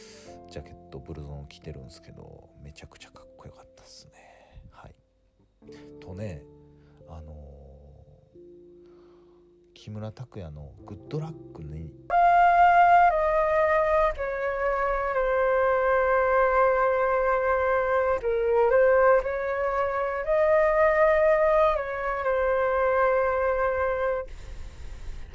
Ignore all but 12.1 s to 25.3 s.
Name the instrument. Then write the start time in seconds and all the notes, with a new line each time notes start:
flute
12.10 F5
13.10 D#5
14.17 C#5
15.14 C5
18.22 A#4
18.70 C5
19.23 C#5
20.24 D#5
21.76 C#5
22.23 C5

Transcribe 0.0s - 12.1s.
ジャケットブルゾンを着てるんですけどめちゃくちゃかっこよかったっすね。はい。とねあのー、木村拓哉の「グッドラックに」